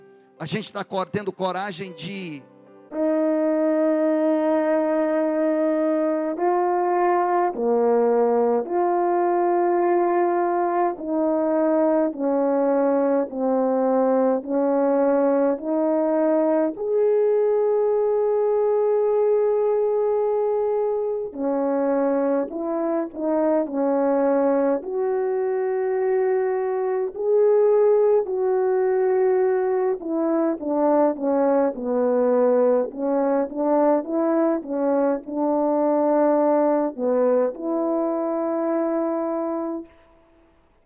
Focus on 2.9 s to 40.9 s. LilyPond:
\new Staff \with { instrumentName = "horn" } { \time 4/4 \tempo 4 = 52 dis'2. f'4 | ais4 f'2 dis'4 | cis'4 c'4 cis'4 dis'4 | gis'1 |
cis'4 e'8 dis'8 cis'4 fis'4~ | fis'4 gis'4 fis'4. e'8 | d'8 cis'8 b4 cis'8 d'8 e'8 cis'8 | d'4. b8 e'2 | }